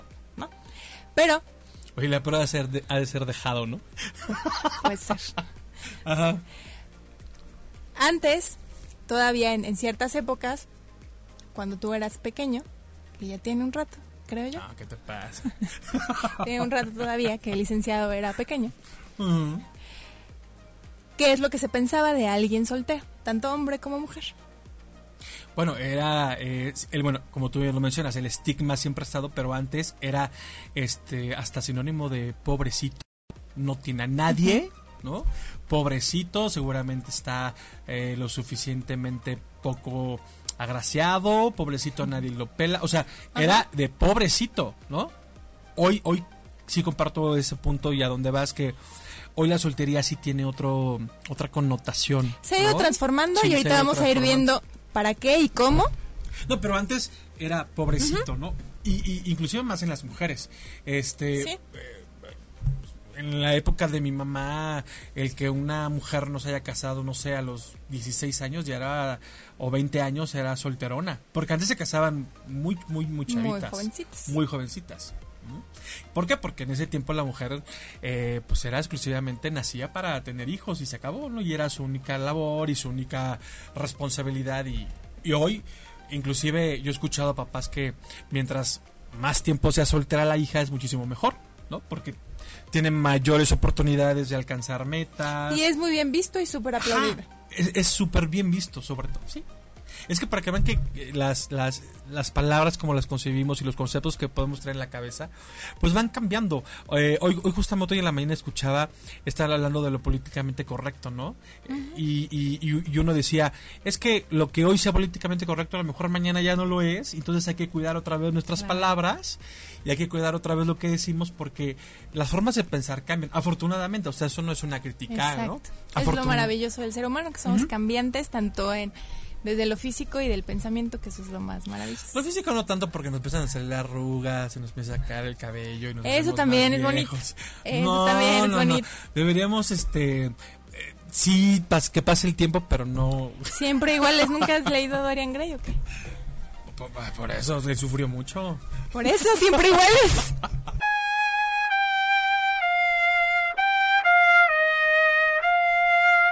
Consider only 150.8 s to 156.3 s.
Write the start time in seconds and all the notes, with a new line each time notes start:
150.80 G#5
151.69 G5
152.61 F5
153.57 G5
154.03 F5
154.48 D#5
155.42 F5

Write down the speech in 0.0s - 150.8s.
¿no? Pero... Oye, la prueba de ser ha de ser dejado, ¿no? Puede ser. Ajá. Antes, todavía en, en ciertas épocas, cuando tú eras pequeño, que ya tiene un rato, creo yo. Ah, ¿qué te pasa? Tiene un rato todavía que el licenciado era pequeño. ¿Qué es lo que se pensaba de alguien soltero, tanto hombre como mujer? Bueno, era, eh, el, bueno, como tú lo mencionas, el estigma siempre ha estado, pero antes era este hasta sinónimo de pobrecito. No tiene a nadie, ¿no? Pobrecito, seguramente está eh, lo suficientemente poco agraciado, pobrecito nadie lo pela, o sea, era de pobrecito, ¿no? Hoy, hoy sí comparto ese punto y a dónde vas que hoy la soltería sí tiene otro otra connotación. Se ha ido transformando y ahorita vamos a ir viendo para qué y cómo. No, pero antes era pobrecito, ¿no? Y, inclusive más en las mujeres. Este ¿Sí? Eh, en la época de mi mamá, el que una mujer no se haya casado, no sé, a los 16 años ya era, o 20 años era solterona. Porque antes se casaban muy, muy, muy chavitas. Muy jovencitas. Muy jovencitas. ¿Por qué? Porque en ese tiempo la mujer eh, pues era exclusivamente nacía para tener hijos y se acabó, ¿no? Y era su única labor y su única responsabilidad y, y hoy inclusive yo he escuchado a papás que mientras más tiempo sea soltera la hija es muchísimo mejor, ¿no? Porque tienen mayores oportunidades de alcanzar metas. Y es muy bien visto y súper aplaudido. Es súper bien visto, sobre todo, sí. Es que para que vean que eh, las, las, las palabras como las concebimos y los conceptos que podemos traer en la cabeza, pues van cambiando. Eh, hoy, hoy justamente hoy en la mañana escuchaba estar hablando de lo políticamente correcto, ¿no? y, y, uno decía, es que lo que hoy sea políticamente correcto a lo mejor mañana ya no lo es, entonces hay que cuidar otra vez nuestras palabras y hay que cuidar otra vez lo que decimos porque las formas de pensar cambian. Afortunadamente, o sea, eso no es una crítica, ¿no? Es lo maravilloso del ser humano, que somos cambiantes tanto en desde lo físico y del pensamiento, que eso es lo más maravilloso. Lo físico no tanto porque nos empiezan a salir arrugas, se nos empieza a caer el cabello y nos Eso también es bonito. Eso también es bonito. Deberíamos, este, eh, sí, que pase el tiempo, pero no... Siempre iguales, ¿nunca has leído Dorian Gray o qué? Por, eso, él sufrió mucho. Por eso, siempre iguales.